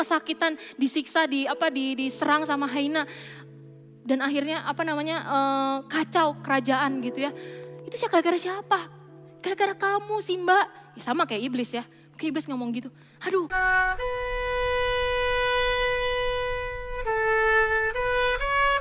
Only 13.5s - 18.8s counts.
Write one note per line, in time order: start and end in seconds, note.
13.50 13.94 F#4
13.98 17.05 B4
17.05 17.93 A4
17.94 18.38 B4
18.39 18.81 C#5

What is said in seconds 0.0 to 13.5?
kesakitan, disiksa, di apa di diserang sama hyena. Dan akhirnya apa namanya uh, kacau kerajaan gitu ya. Itu gara-gara siapa? Gara-gara kamu Simba. Ya sama kayak iblis ya Kayak iblis ngomong gitu, aduh